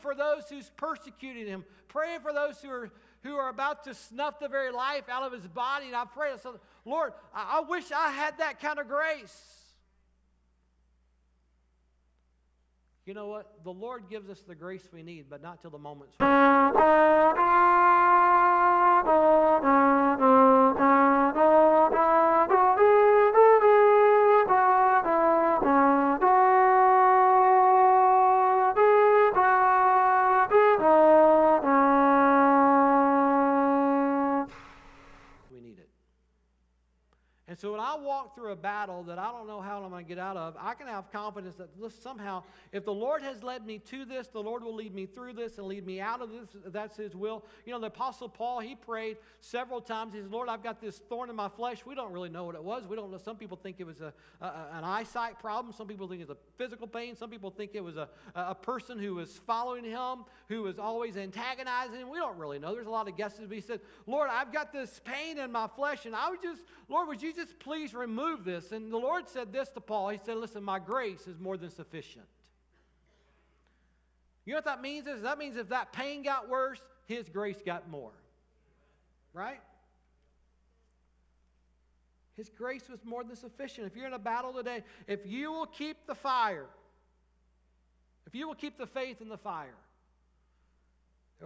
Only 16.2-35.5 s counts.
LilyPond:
\new Staff \with { instrumentName = "trombone" } { \time 4/4 \tempo 4 = 105 cis'4 dis'4 f'2~ | f'4 dis'4 cis'4 c'4 | cis'4 dis'4 e'4 fis'8 gis'8~ | gis'8 a'8 gis'4. fis'4 e'8~ |
e'8 cis'4 fis'2~ fis'8~ | fis'2 gis'4 fis'4~ | fis'4 gis'8 dis'4. cis'4~ | cis'1 | }